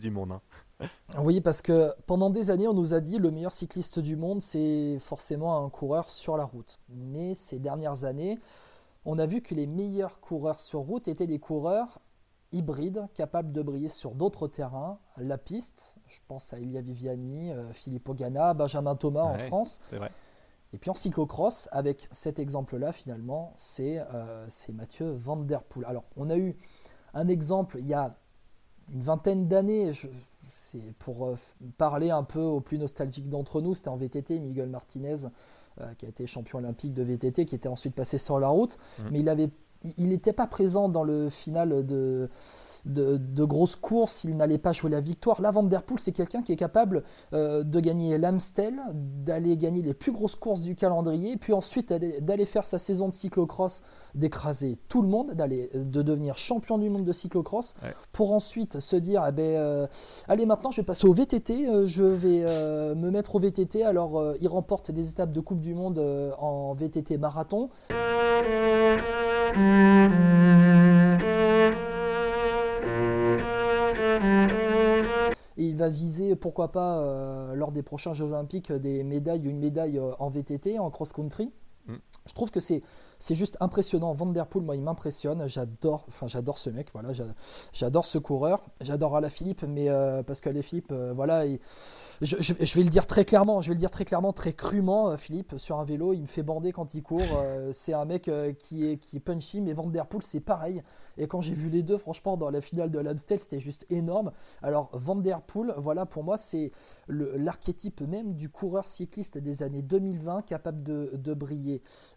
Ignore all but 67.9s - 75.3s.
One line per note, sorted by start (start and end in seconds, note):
67.90 68.44 A#3
68.44 68.99 A3
68.99 69.54 A#3
69.55 70.09 G3
70.09 71.20 F3
71.21 71.72 A3
71.72 72.82 A#3
72.84 73.39 A#2
73.40 73.95 A#3
73.96 74.21 A3
74.21 74.48 G3
74.51 75.04 A3
75.04 75.32 A#3